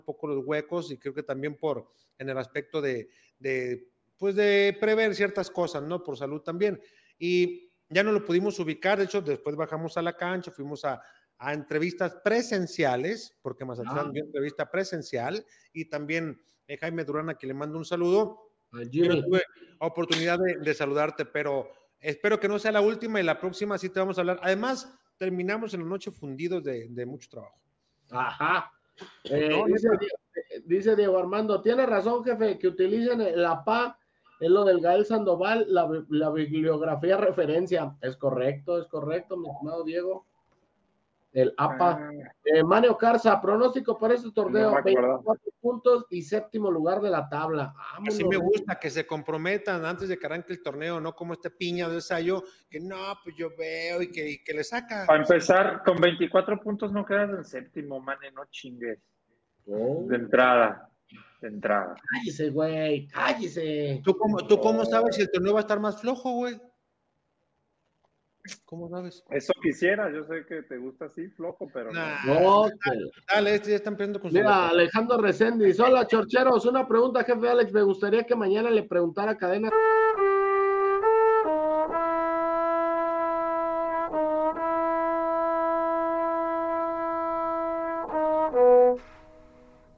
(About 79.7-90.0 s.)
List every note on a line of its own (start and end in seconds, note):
79.70 80.14 A4
80.16 81.02 G4
81.02 81.44 A4
81.44 81.88 D#4
81.91 84.11 E4
84.11 84.55 D#4
84.55 88.08 E4
88.11 88.51 D#4
88.51 88.95 B3